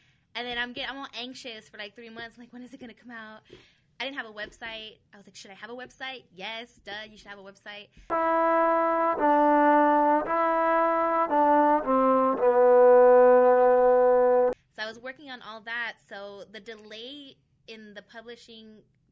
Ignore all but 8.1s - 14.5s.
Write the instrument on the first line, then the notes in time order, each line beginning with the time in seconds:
trombone
8.10 E4
9.17 D4
10.25 E4
11.29 D4
11.84 C4
12.38 B3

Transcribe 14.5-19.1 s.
So I was working on all that. So the delay in the publishing